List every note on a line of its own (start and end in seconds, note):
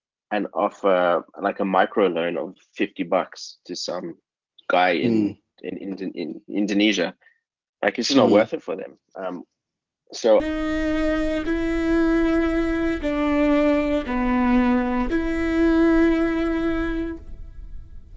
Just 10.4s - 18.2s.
10.40 11.43 D#4
11.45 13.01 E4
13.01 14.05 D4
14.05 15.09 B3
15.10 17.17 E4